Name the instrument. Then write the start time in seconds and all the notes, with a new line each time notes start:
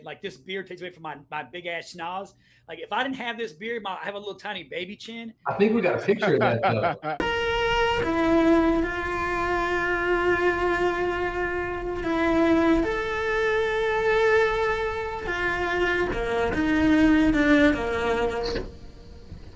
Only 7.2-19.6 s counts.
cello
7.20 A#4
8.02 E4
8.83 F4
12.03 E4
12.83 A4
15.26 F4
16.12 A#3
16.53 D#4
17.33 D4
17.73 A#3